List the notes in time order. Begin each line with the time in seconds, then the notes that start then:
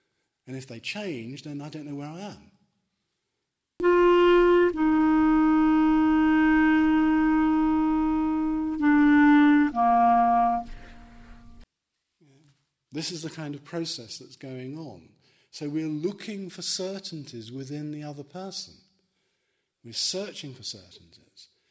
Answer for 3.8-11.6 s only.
3.80 F4
4.73 D#4
8.79 D4
9.72 A#3